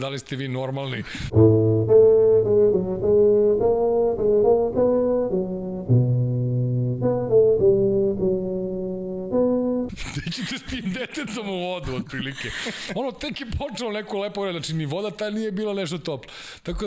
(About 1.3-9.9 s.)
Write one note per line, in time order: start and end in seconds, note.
1.33 1.87 A2
1.87 2.44 A3
2.44 2.72 G#3
2.72 3.00 F#3
3.01 3.59 G#3
3.60 4.17 A#3
4.17 4.43 G#3
4.43 4.72 A#3
4.75 5.30 B3
5.30 5.87 F#3
5.88 7.01 B2
7.01 7.29 B3
7.29 7.58 A3
7.59 8.16 G3
8.19 9.31 F#3
9.31 9.88 B3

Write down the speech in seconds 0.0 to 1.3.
da li ste vi normalni?